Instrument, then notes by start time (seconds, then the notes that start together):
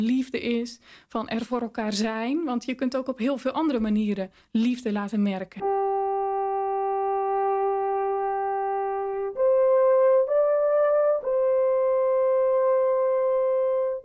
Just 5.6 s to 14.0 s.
horn
5.60 G4
9.35 C5
10.27 D5
11.23 C5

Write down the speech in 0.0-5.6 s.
liefde is, van er voor elkaar zijn. Want je kunt ook op heel veel andere manieren liefde laten merken.